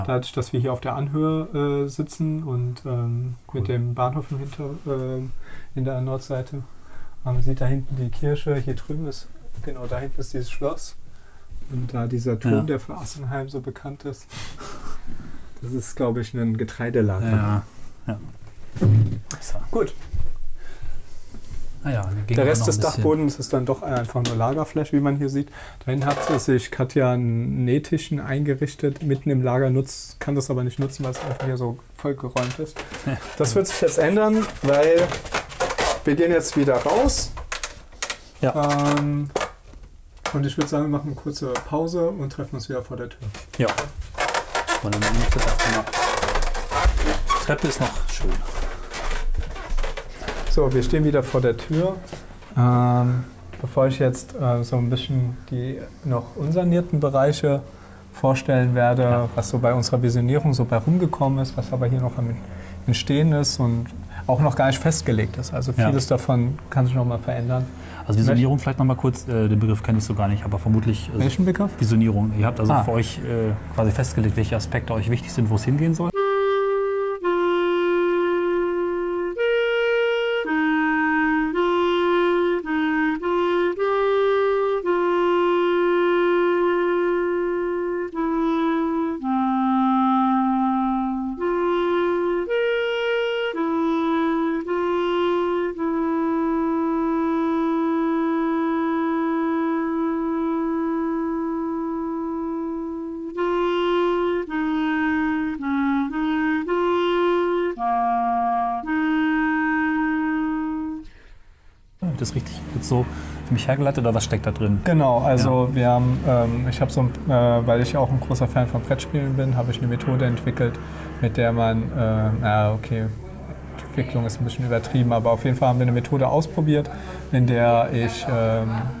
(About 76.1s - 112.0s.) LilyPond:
\new Staff \with { instrumentName = "clarinet" } { \time 4/4 \tempo 4 = 55 g'4 f'2 ais'4 | dis'4 f'4 dis'8 f'8 g'4 | f'2. e'4 | c'2 f'4 ais'4 |
e'4 f'4 e'2~ | e'1~ | e'4 f'4 dis'4 cis'8 dis'8 | f'4 ais4 dis'2 | }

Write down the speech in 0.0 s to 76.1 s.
Dadurch, dass wir hier auf der Anhöhe äh, sitzen und ähm, Cool. mit dem Bahnhof im Hinter, ähm, in der Nordseite. Man sieht da hinten die Kirche, hier drüben ist, genau da hinten ist dieses Schloss. Und da dieser Turm, Ja. der für Assenheim so bekannt ist. Das ist, glaube ich, ein Getreidelager. Ja. ja. Gut, Ah ja, der wir Rest des Dachbodens ist dann doch einfach nur Lagerfläche, wie man hier sieht. Dahin hat sich Katja einen Nähtischen eingerichtet, mitten im Lager, nutzt, kann das aber nicht nutzen, weil es einfach hier so vollgeräumt ist. Das wird sich jetzt ändern, weil wir gehen jetzt wieder raus. Ja. Ähm, und ich würde sagen, wir machen eine kurze Pause und treffen uns wieder vor der Tür. Ja. Und dann muss das erstmal. Die Treppe ist noch schön. So, wir stehen wieder vor der Tür. Ähm, bevor ich jetzt äh, so ein bisschen die noch unsanierten Bereiche vorstellen werde, Ja. was so bei unserer Visionierung so bei rumgekommen ist, was aber hier noch am Entstehen ist und auch noch gar nicht festgelegt ist. Also Ja. vieles davon kann sich noch mal verändern. Also Visionierung vielleicht nochmal kurz, äh, den Begriff kenne ich so gar nicht, aber vermutlich äh, Welchen Begriff? Visionierung. Ihr habt also Ah. für euch äh, quasi festgelegt, welche Aspekte euch wichtig sind, wo es hingehen soll.